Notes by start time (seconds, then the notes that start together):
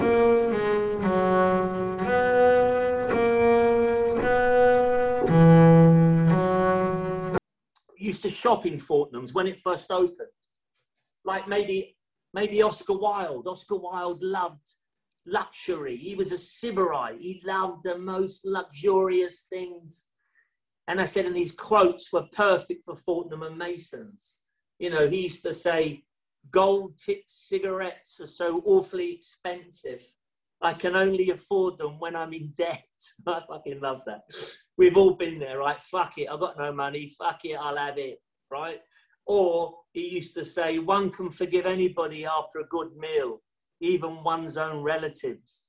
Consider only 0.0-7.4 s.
0.00 A#3
0.51 G#3
1.03 F#3
2.05 B3
3.12 A#3
4.22 B3
5.28 E3
6.30 F#3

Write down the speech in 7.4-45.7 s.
used to shop in Fortnum's when it first opened, like maybe maybe Oscar Wilde. Oscar Wilde loved luxury. He was a sybarite. He loved the most luxurious things. And I said, and these quotes were perfect for Fortnum and Masons. You know, he used to say, gold tipped cigarettes are so awfully expensive. I can only afford them when I'm in debt. I fucking love that. We've all been there, right? Fuck it, I've got no money. Fuck it, I'll have it, right? Or he used to say, one can forgive anybody after a good meal, even one's own relatives.